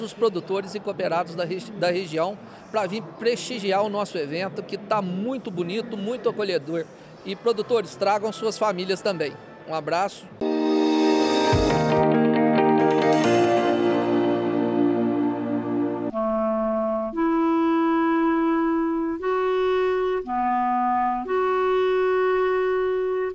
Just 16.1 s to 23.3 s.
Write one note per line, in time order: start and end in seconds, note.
16.10 17.13 A3
17.13 19.19 E4
19.19 20.22 F#4
20.23 21.25 B3
21.25 23.32 F#4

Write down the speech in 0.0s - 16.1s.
os produtores e cooperados da, da região para vir prestigiar o nosso evento, que está muito bonito, muito acolhedor. E produtores, tragam suas famílias também. Um abraço.